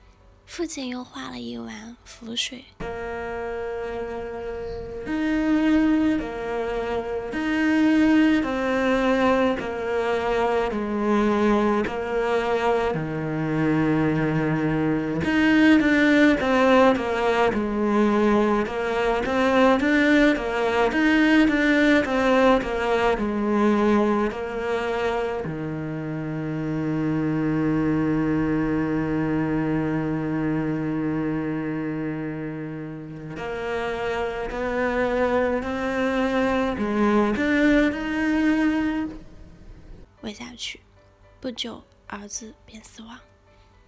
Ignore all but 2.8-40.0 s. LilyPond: \new Staff \with { instrumentName = "cello" } { \time 4/4 \tempo 4 = 53 ais2 dis'4 ais4 | dis'4 c'4 ais4 gis4 | ais4 dis2 dis'8 d'8 | c'8 ais8 gis4 ais8 c'8 d'8 ais8 |
dis'8 d'8 c'8 ais8 gis4 ais4 | dis1~ | dis2. ais4 | b4 c'4 gis8 d'8 dis'4 | }